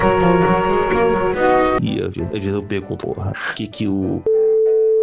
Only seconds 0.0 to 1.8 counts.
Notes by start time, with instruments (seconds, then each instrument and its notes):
0.00 double bass F#3, viola F#4, saxophone A#4, flute C#5
0.20 double bass F3
0.45 double bass F#3
0.67 double bass G#3
0.91 double bass A#3
1.12 double bass F#3
1.33 double bass B3, viola D#4, saxophone F#4, flute D#5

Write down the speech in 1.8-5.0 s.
E eu, às vezes eu pergunto, porra, o que que o.